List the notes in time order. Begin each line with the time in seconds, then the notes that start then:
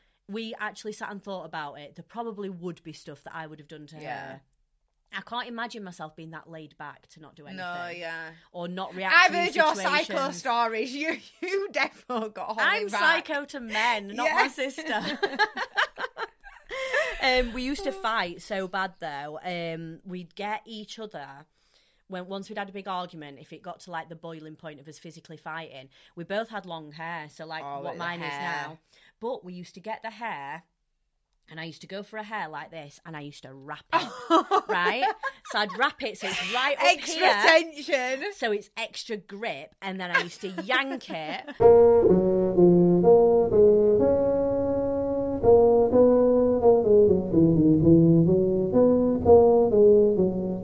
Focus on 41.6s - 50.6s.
41.60 A#3
42.08 F#3
42.55 F3
43.03 A#3
43.51 G#3
43.98 C#4
45.43 A#3
45.92 B3
46.61 A#3
46.84 G#3
47.07 F#3
47.32 E3
47.55 D#3
47.83 E3
48.26 F#3
48.72 B3
49.25 A#3
49.70 G#3
50.16 F#3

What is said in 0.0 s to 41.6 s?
we actually sat and thought about it, there probably would be stuff that I would have done to Yeah. her. I can't imagine myself being that laid back to not do anything. No, yeah. Or not react. I've to heard your psycho stories. You, you definitely got I'm back. psycho to men, not Yeah. my sister. um, we used to fight so bad though. Um, we'd get each other when once we'd had a big argument. If it got to like the boiling point of us physically fighting, we both had long hair, so like Oh, what mine is now. But we used to get the hair. And I used to go for a hair like this, and I used to wrap it, right? So I'd wrap it so it's right up Extra here tension. so it's extra grip and then I used to yank it